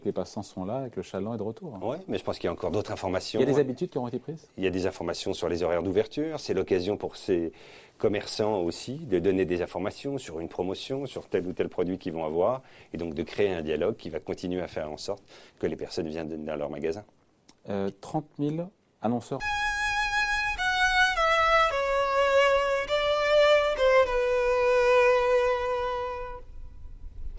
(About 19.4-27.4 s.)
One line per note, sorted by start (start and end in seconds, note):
19.40 20.57 G#5
20.58 21.16 F#5
21.16 21.70 E5
21.70 22.87 C#5
22.87 23.75 D5
23.77 24.05 C5
24.05 26.38 B4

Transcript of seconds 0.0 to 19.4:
que les passants sont là et que le chaland est de retour. Oui, mais je pense qu'il y a encore d'autres informations. Il y a des habitudes qui ont été prises? Il y a des informations sur les horaires d'ouverture. C'est l'occasion pour ces commerçants aussi de donner des informations sur une promotion, sur tel ou tel produit qu'ils vont avoir, et donc de créer un dialogue qui va continuer à faire en sorte que les personnes viennent dans leur magasin. 30 euh, 000 annonceurs